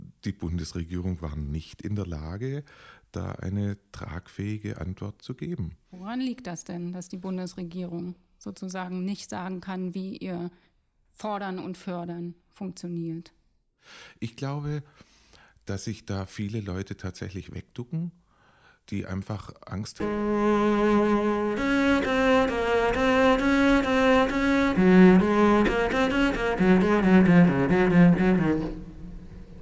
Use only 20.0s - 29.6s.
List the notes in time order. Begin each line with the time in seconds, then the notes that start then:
20.00 G#3
21.57 C#4
22.05 C4
22.48 A#3
22.94 C4
23.39 C#4
23.83 C4
24.29 C#4
24.76 F#3
25.20 G#3
25.68 A#3
25.92 C4
26.11 C#4
26.35 A#3
26.59 F#3
26.81 G#3
27.03 F#3
27.26 F3
27.48 C#3
27.69 F#3
27.90 F3
28.18 F#3
28.38 D#3